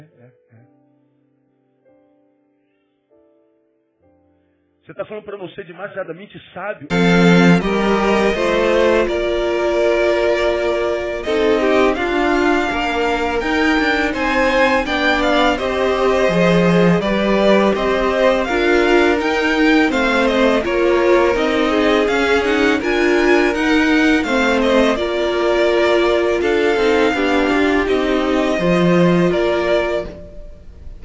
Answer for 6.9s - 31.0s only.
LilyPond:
<<
  \new Staff \with { instrumentName = "violin" } { \time 4/4 \tempo 4 = 83 f''4 dis''2 d''4~ | d''2 dis''4 f''4~ | f''4 g''4 gis''4 g''8 f''8 | dis''2 d''4 dis''4 |
f''4 g''4 f''8 dis''8 cis''4 | dis''4 f''8 fis''8 gis''4 fis''4 | f''8 dis''8 d''2 f''4~ | f''4 dis''2 d''4 | }
  \new Staff \with { instrumentName = "violin" } { \time 4/4 a'4 ais'4 c''4 ais'4~ | ais'2 a'8 g'8 f'4 | ais'2 c''4 d''4 | c''2 b'4 c''4 |
ais'2 c''4 ais'4~ | ais'8 gis'4. ais'2 | c''4 ais'2 a'4 | g'2 c''4 ais'4 | }
  \new Staff \with { instrumentName = "viola" } { \time 4/4 c'4 g'4 f'2~ | f'2 dis'4 d'4~ | d'4 dis'2 d'4 | g'4 gis'4 g'2 |
f'4 dis'4 c'4 f'4 | dis'4 cis'8 dis'8 f'4 dis'4 | c'4 f'2~ f'8 dis'8 | d'4 dis'4 f'2 | }
  \new Staff \with { instrumentName = "cello" } { \time 4/4 f4 g4 a4 ais4~ | ais2 c'4 d'4 | ais4 dis'8 d'8 c'4 b4 | c'4 f4 g4 c'4 |
d'4 dis'4 a4 ais4 | c'4 cis'4 d'4 dis'4 | a4 ais2 d'8 c'8 | b8 f'8 c'4 f4 ais4 | }
>>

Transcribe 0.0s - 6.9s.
é, é. Você está falando para eu não ser demasiadamente sábio?